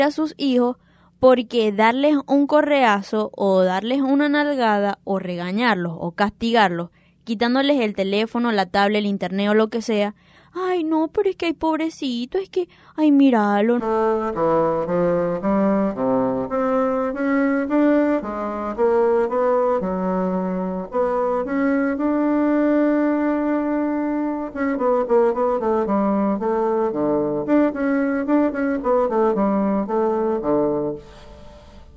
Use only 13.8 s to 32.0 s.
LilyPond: \new Staff \with { instrumentName = "bassoon" } { \time 4/4 \tempo 4 = 112 a4 e4 f4 g4 | c4 c'4~ c'16 cis'4 d'8.~ | d'16 gis4 ais4 b4 fis8.~ | fis4~ fis16 b4 cis'4 d'8.~ |
d'1 | cis'8 b8 ais8 b8 a8 g4 a8~ | a8 d4 d'8 cis'4 d'8 cis'8 | b8 a8 g4 a4 d4 | }